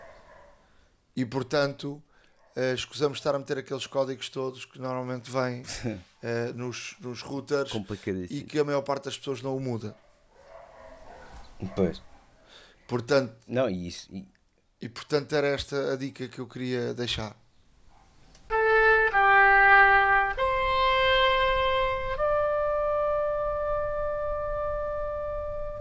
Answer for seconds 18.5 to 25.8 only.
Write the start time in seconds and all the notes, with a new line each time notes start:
18.50 A4
19.12 G4
20.37 C5
22.17 D5